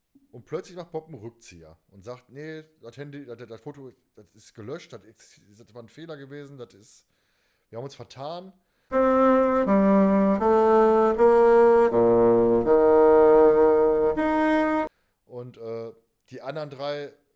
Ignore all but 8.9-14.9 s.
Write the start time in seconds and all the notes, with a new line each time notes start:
8.91 C4
9.66 G3
10.39 A3
11.17 A#3
11.90 A#2
12.64 D#3
14.15 D#4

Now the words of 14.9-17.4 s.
Und äh, die anderen drei,